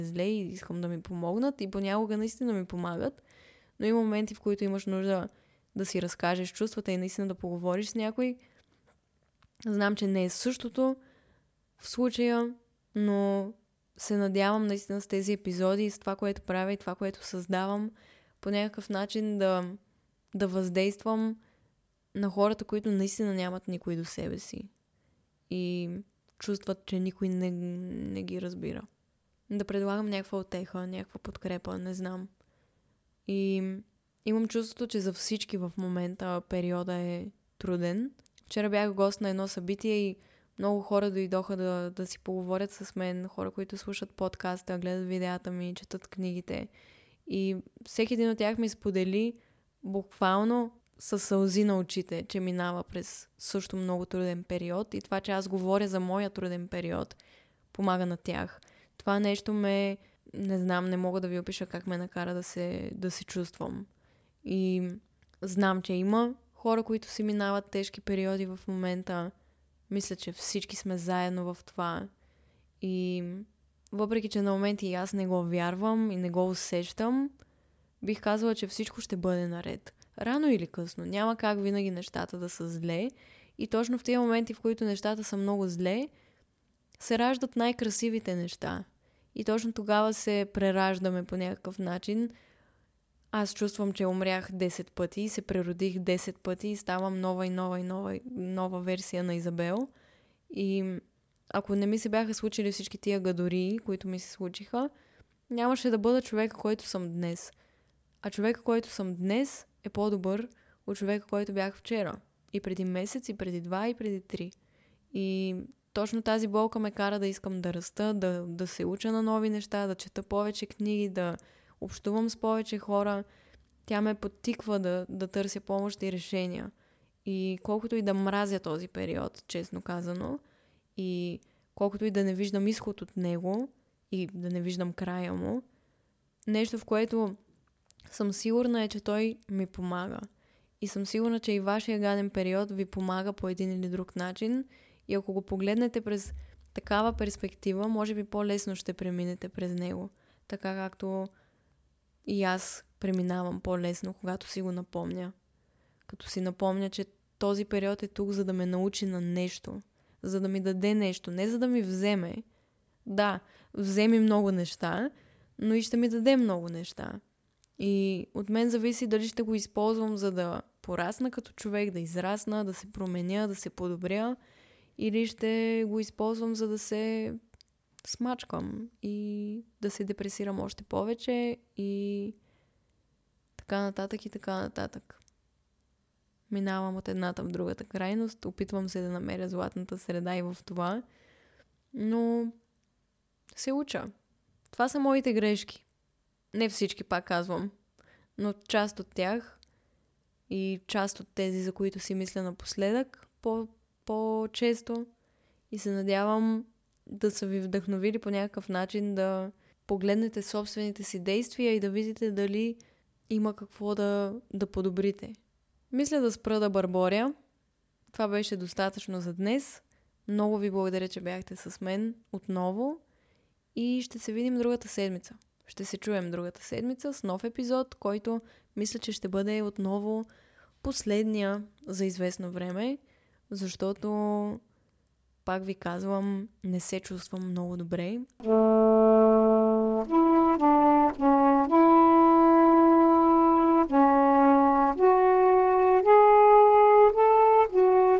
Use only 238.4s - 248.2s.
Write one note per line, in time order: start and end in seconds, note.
238.40 240.04 A3
240.06 240.57 E4
240.57 241.11 D4
241.16 241.67 C#4
241.67 243.85 E4
243.85 244.95 C#4
244.95 246.02 F#4
246.02 247.11 G#4
247.12 247.67 A4
247.69 248.19 F#4